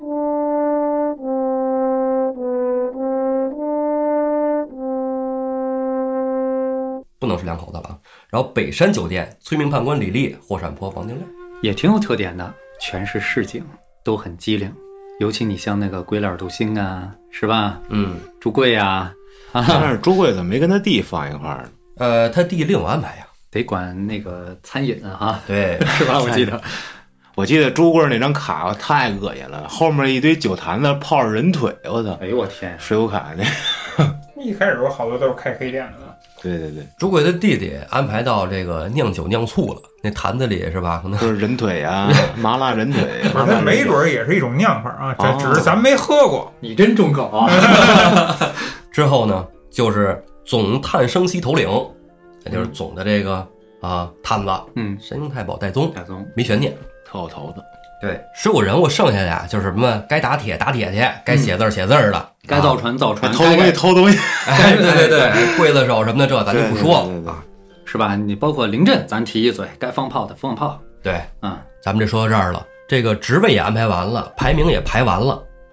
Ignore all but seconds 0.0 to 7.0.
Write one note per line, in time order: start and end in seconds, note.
0.00 1.17 D4
1.17 2.34 C4
2.34 2.93 B3
2.93 3.51 C4
3.51 4.68 D4
4.69 7.03 C4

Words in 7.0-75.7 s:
不能是两口子了啊。然后北山酒店催命判官李立，霍闪坡王金亮。也挺有特点的，全是市井，都很机灵。尤其你像那个鬼脸杜兴啊，是吧？嗯，朱贵呀、啊，但是朱贵怎么没跟他弟放一块儿呢？呃，他弟另有安排呀。得管那个餐饮啊，对， 是吧？我记得，我记得朱贵那张卡太恶心了，后面一堆酒坛子泡着人腿，我操！哎呦我天，水浒卡那，一开始有好多都是开黑店的。对对对，朱贵的弟弟安排到这个酿酒酿醋了，那坛子里是吧？可能就是人腿啊， 麻辣人腿，不是，它没准儿也是一种酿法啊，只是咱没喝过。你真重口啊！之后呢，就是总探生西头领，也就是总的这个啊探子嗯，神行太保戴宗，戴宗，没悬念。特有头子。对，十五人物剩下的呀，就是什么该打铁打铁去，该写字儿写字儿的，该造啊。船造船，偷东西偷东西， 哎，对对对，刽子手什么的，这咱就不说对对对对了啊。是吧？你包括临阵，咱提一嘴，该放炮的放炮，对，嗯，咱们这说到这儿了，这个职位也安排完了，排名也排完了，